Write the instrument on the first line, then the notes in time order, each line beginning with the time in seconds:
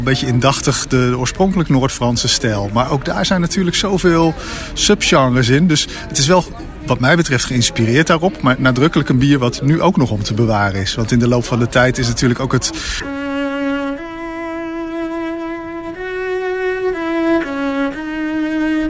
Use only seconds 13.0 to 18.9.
cello
13.02 C#4
13.97 E4
15.94 F#4
16.93 E4
17.43 C#4
17.94 D#4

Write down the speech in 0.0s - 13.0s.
beetje indachtig de, oorspronkelijk Noord-Franse stijl. Maar ook daar zijn natuurlijk zoveel subgenres in. Dus het is wel wat mij betreft geïnspireerd daarop. Maar nadrukkelijk een bier wat nu ook nog om te bewaren is. Want in de loop van de tijd is natuurlijk ook het,